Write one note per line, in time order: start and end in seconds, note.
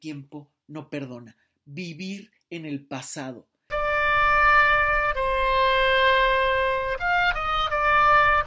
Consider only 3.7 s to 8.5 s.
3.70 5.14 D5
5.14 6.97 C5
6.99 7.34 F5
7.34 7.70 D#5
7.70 8.43 D5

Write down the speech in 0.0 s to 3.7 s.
tiempo no perdona. Vivir en el pasado,